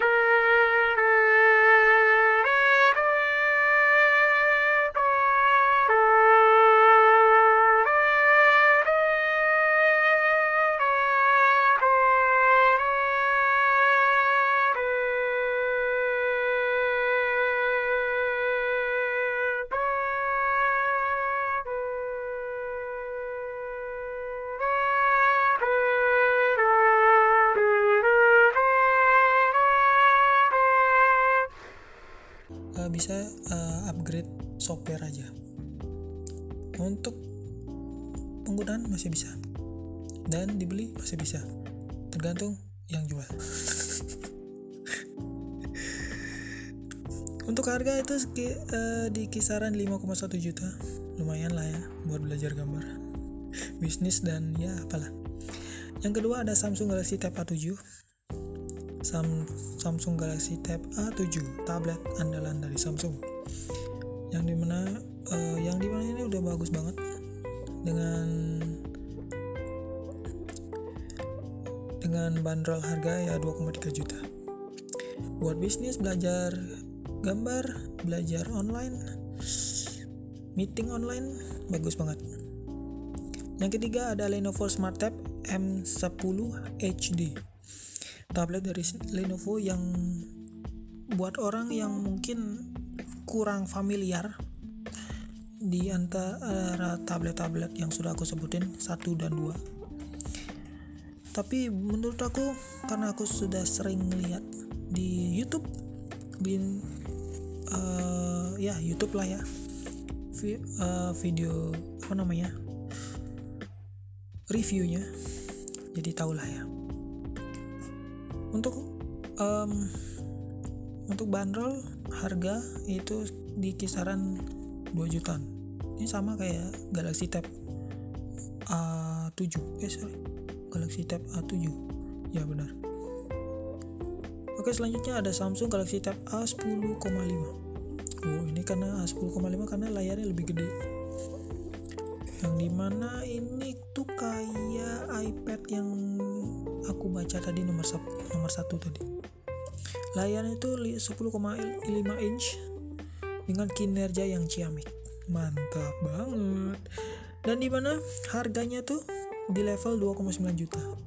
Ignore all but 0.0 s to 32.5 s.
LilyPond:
\new Staff \with { instrumentName = "trumpet" } { \time 4/4 \tempo 4 = 61 ais'4 a'4. cis''8 d''4~ | d''4 cis''4 a'2 | d''4 dis''2 cis''4 | c''4 cis''2 b'4~ |
b'1 | cis''2 b'2~ | b'4 cis''4 b'4 a'4 | gis'8 ais'8 c''4 cis''4 c''4 | }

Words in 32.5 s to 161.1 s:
uh, bisa uh, upgrade software aja. Untuk penggunaan masih bisa. Dan dibeli masih bisa. Tergantung yang jual Untuk harga itu uh, di kisaran 5,1 juta. Lumayan lah ya buat belajar gambar. Bisnis dan ya apalah. Yang kedua ada Samsung Galaxy Tab A7. Sam Samsung Galaxy Tab A7, tablet andalan dari Samsung. Yang di mana uh, yang di mana ini udah bagus banget dengan dengan bandrol harga ya 2,3 juta. Buat bisnis belajar gambar, belajar online, meeting online, bagus banget. Yang ketiga ada Lenovo Smart Tab M10 HD. Tablet dari Lenovo yang buat orang yang mungkin kurang familiar di antara tablet-tablet yang sudah aku sebutin satu dan dua. Tapi menurut aku karena aku sudah sering lihat di YouTube bin uh, ya YouTube lah ya. Vi, uh, video apa namanya? Reviewnya. Jadi tau lah ya. Untuk um, untuk bandrol harga itu di kisaran 2 jutaan. Ini sama kayak Galaxy Tab A7 eh sorry. Galaxy Tab A7 ya benar Oke selanjutnya ada Samsung Galaxy Tab A10,5 Oh ini karena A10,5 karena layarnya lebih gede. Yang di mana ini tuh kayak iPad yang aku baca tadi nomor, nomor satu tadi. Layarnya itu 10,5 inch dengan kinerja yang ciamik. Mantap banget. Dan di mana harganya tuh di level 2,9 juta.